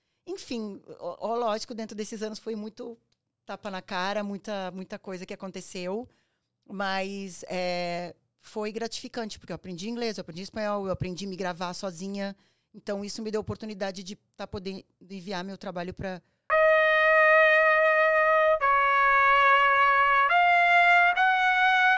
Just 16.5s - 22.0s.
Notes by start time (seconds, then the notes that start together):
16.50 D#5
18.60 C#5
20.29 F5
21.16 F#5